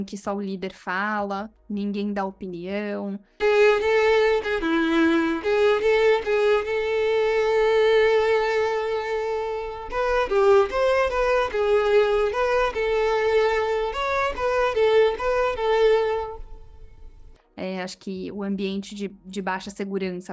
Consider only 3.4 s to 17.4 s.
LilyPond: \new Staff \with { instrumentName = "violin" } { \time 4/4 \tempo 4 = 148 gis'4 a'4. gis'8 e'4~ | e'4 gis'4 a'4 gis'4 | a'1~ | a'1 |
b'4 g'4 c''4 b'4 | gis'2 b'4 a'4~ | a'2 cis''4 b'4 | a'4 b'4 a'2 | }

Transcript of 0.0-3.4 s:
que só o líder fala, ninguém dá opinião.